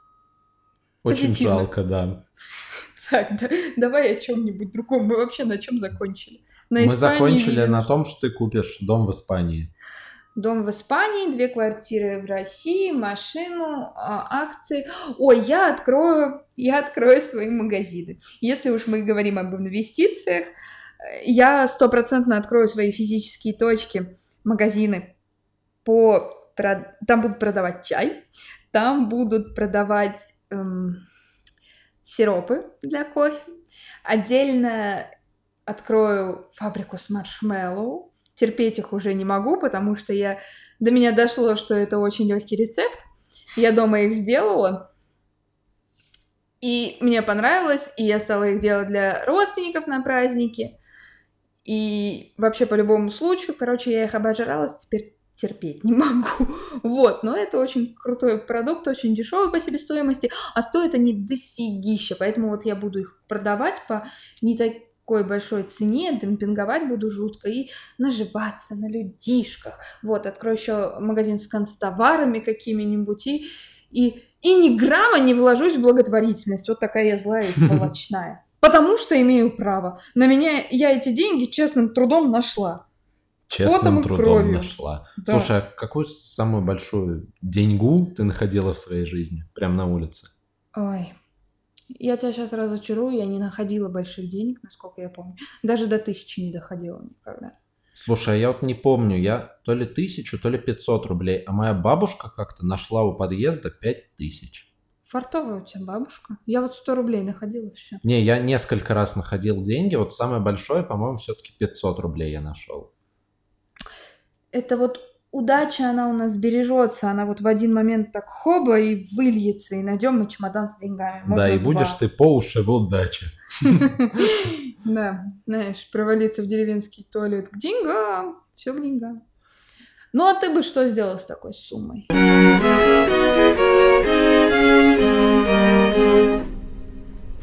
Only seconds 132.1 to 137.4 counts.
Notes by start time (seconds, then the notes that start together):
132.10 F#3 C#4 A#4 F#5
132.58 G#3 B3 G#4 E5
132.82 A#3 C#4
133.07 B3 D#4 F#4 D#5
133.34 E4 G#4
133.55 A#3 F#4 A#4 C#5
134.02 C4 D#4 G#4 D#5
134.49 C#4 F5
134.96 G#3 C4 D#5
135.45 G3 A#3 A#4
135.90 G#3 C4 G#4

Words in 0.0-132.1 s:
Очень позитивно. жалко, да. Так, да, давай о чем-нибудь другом. Мы вообще на чем закончили? На Мы Испании, закончили видимо. на том, что ты купишь дом в Испании. Дом в Испании, две квартиры в России, машину, а, акции. Ой, я открою, я открою свои магазины. Если уж мы говорим об инвестициях, э, я стопроцентно открою свои физические точки, магазины. По, Там будут продавать чай, там будут продавать эм, сиропы для кофе. Отдельно открою фабрику с маршмеллоу. Терпеть их уже не могу, потому что я... До меня дошло, что это очень легкий рецепт. Я дома их сделала. И мне понравилось, и я стала их делать для родственников на праздники. И вообще по любому случаю, короче, я их обожралась, теперь терпеть не могу. Вот, но это очень крутой продукт, очень дешевый по себестоимости, а стоят они дофигища, поэтому вот я буду их продавать по не такой большой цене, демпинговать буду жутко и наживаться на людишках. Вот, открою еще магазин с констоварами какими-нибудь и, и, и ни грамма не вложусь в благотворительность. Вот такая я злая и сволочная. Потому что имею право. На меня я эти деньги честным трудом нашла. Честным трудом кровью. нашла. Да. Слушай, а какую самую большую деньгу ты находила в своей жизни? Прям на улице? Ой, я тебя сейчас разочарую, я не находила больших денег, насколько я помню. Даже до тысячи не доходила никогда. Слушай, а я вот не помню, я то ли тысячу, то ли 500 рублей, а моя бабушка как-то нашла у подъезда 5 тысяч. Фартовая у тебя бабушка. Я вот 100 рублей находила, все. Не, я несколько раз находил деньги, вот самое большое, по-моему, все-таки 500 рублей я нашел. Это вот удача, она у нас бережется, она вот в один момент так хоба и выльется, и найдем мы чемодан с деньгами. да, Можно и будешь два. ты по уши в удаче. Да, знаешь, провалиться в деревенский туалет к деньгам, все к деньгам. Ну, а ты бы что сделал с такой суммой?